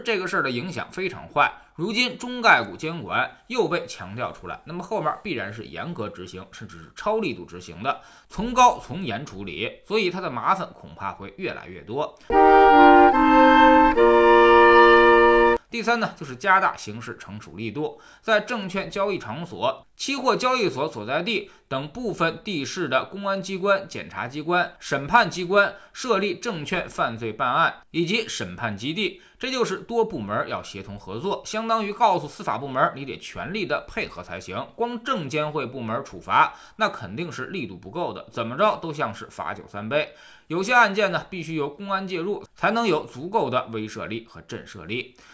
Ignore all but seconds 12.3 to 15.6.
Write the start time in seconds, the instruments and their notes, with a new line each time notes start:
12.30 bassoon D#4, clarinet G4, oboe A#4, flute G5
12.70 bassoon D4, clarinet F4
13.10 bassoon C4, clarinet D#4, oboe C5, flute A5
13.94 bassoon A#3, clarinet F4, oboe D5, flute A#5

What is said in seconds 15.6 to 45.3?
第三呢，就是加大刑事惩处力度，在证券交易场所、期货交易所所在地等部分地市的公安机关、检察机关、审判机关设立证券犯罪办案以及审判基地，这就是多部门要协同合作，相当于告诉司法部门，你得全力的配合才行。光证监会部门处罚，那肯定是力度不够的，怎么着都像是罚酒三杯。有些案件呢，必须由公安介入，才能有足够的威慑力和震慑力。